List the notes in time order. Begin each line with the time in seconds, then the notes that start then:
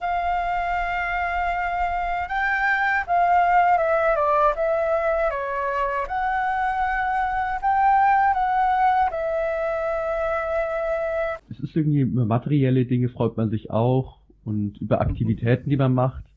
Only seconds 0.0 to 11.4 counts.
0.00 F5
2.28 G5
3.07 F5
3.77 E5
4.15 D5
4.55 E5
5.30 C#5
6.07 F#5
7.61 G5
8.33 F#5
9.10 E5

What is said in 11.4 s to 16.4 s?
Es ist irgendwie über materielle Dinge freut man sich auch und über mhm. Aktivitäten, die man macht.